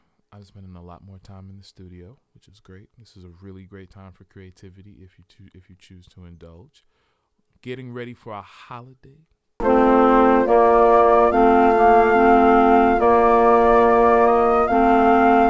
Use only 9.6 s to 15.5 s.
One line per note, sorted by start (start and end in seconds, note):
9.60 10.45 A3
9.60 10.45 C4
9.60 15.49 F4
9.60 10.47 C5
10.45 11.30 A#3
10.45 11.31 A#3
10.45 11.31 D5
11.31 12.99 A3
11.31 11.73 C4
11.31 12.99 F5
11.75 12.14 A#3
12.14 12.97 C4
12.97 14.66 A#3
12.97 14.68 A#3
12.97 14.26 D5
14.26 14.67 D#5
14.67 15.49 A3
14.67 15.49 C4
14.67 15.49 F5